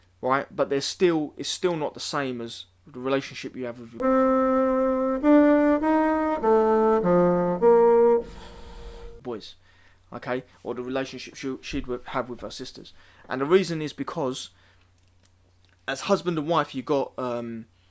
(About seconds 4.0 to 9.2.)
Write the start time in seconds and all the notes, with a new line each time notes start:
4.00 C4
5.21 D4
5.81 D#4
6.41 A3
7.02 F3
7.60 A#3